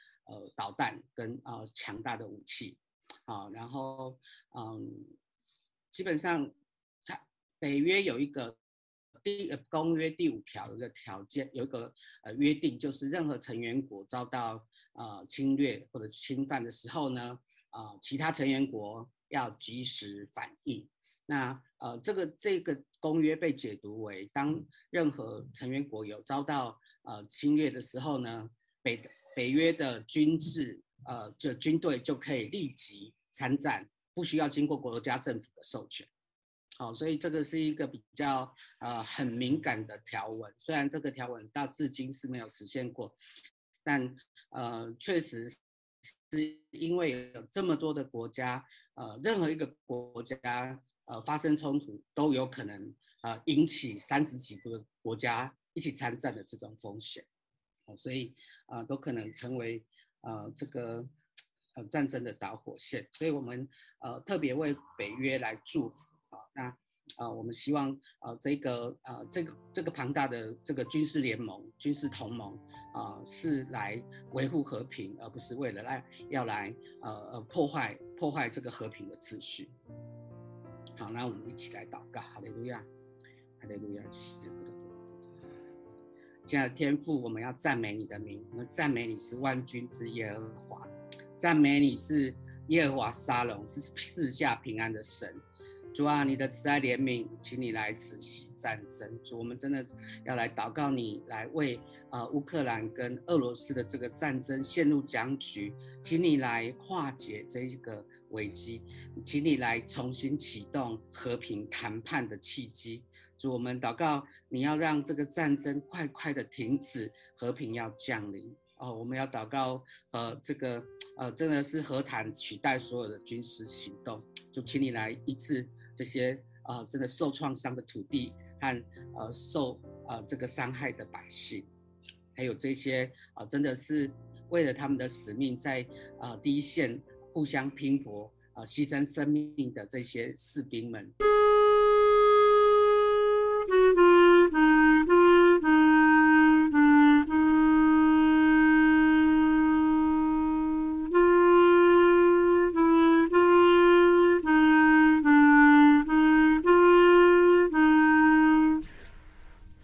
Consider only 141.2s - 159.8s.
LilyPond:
\new Staff \with { instrumentName = "clarinet" } { \time 4/4 \tempo 4 = 109 gis'1~ | gis'8 fis'8 f'4 dis'4 f'4 | dis'2 d'4 dis'4~ | dis'1~ |
dis'2 f'2~ | f'4 e'4 f'2 | dis'4. d'4. dis'4 | f'2 dis'2 | }